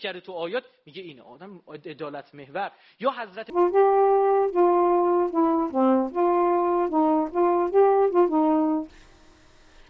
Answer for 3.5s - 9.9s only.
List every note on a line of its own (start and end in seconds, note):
3.50 3.70 F4
3.70 4.50 G4
4.50 5.30 F4
5.30 5.70 E4
5.70 6.10 C4
6.11 6.89 F4
6.89 7.29 D#4
7.30 7.70 F4
7.70 8.10 G4
8.10 8.28 F4
8.28 8.88 D#4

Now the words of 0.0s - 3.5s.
کرده تو آیات میگه اینه آدم عدالت محور. یا حضرت